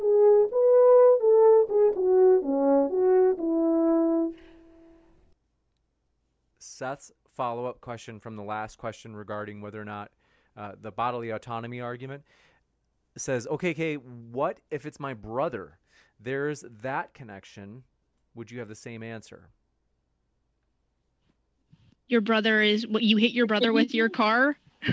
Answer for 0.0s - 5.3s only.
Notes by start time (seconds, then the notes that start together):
0.00 G#4
0.51 B4
1.20 A4
1.69 G#4
1.95 F#4
2.42 C#4
2.89 F#4
3.37 E4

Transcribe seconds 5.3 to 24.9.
Seth's follow up question from the last question regarding whether or not uh, the bodily autonomy argument says, okay, Kay, what if it's my brother? There's that connection would you have the same answer? Your brother is what you hit your brother with your car